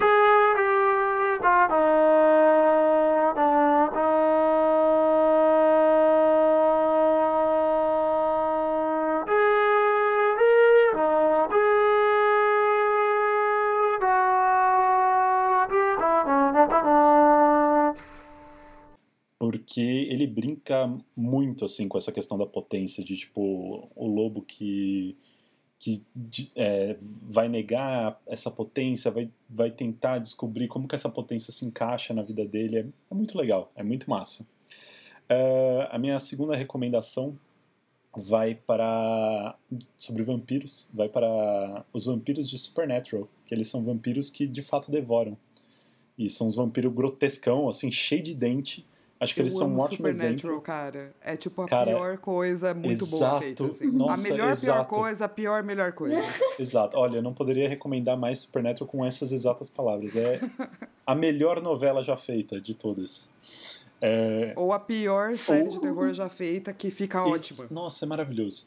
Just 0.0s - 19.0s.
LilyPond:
\new Staff \with { instrumentName = "trombone" } { \time 4/4 \tempo 4 = 107 gis'4 g'4. f'8 dis'4~ | dis'2 d'4 dis'4~ | dis'1~ | dis'1~ |
dis'8 gis'2 ais'4 dis'8~ | dis'8 gis'2.~ gis'8~ | gis'4 fis'2. | g'8 e'8 cis'8 d'16 e'16 d'2 | }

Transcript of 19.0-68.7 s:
porque ele brinca muito assim com essa questão da potência, de tipo, o lobo que que de- é, vai negar essa potência, vai, vai tentar descobrir como que essa potência se encaixa na vida dele. É, é muito legal, é muito massa. É, a minha segunda recomendação vai para sobre vampiros, vai para os vampiros de Supernatural, que eles são vampiros que de fato devoram. E são uns vampiros grotescão, assim, cheio de dente. Acho que Eu eles são um ótimo exemplo. Supernatural, cara. É tipo a Cara, pior coisa muito boa exato. feita. Assim. a Nossa, melhor pior exato. coisa, a pior melhor coisa. Exato. Olha, eu não poderia recomendar mais Supernatural com essas exatas palavras. É a melhor novela já feita de todas. É, Ou a pior série de Ou- terror já feita, que fica ótima. esse- Nossa, é maravilhoso.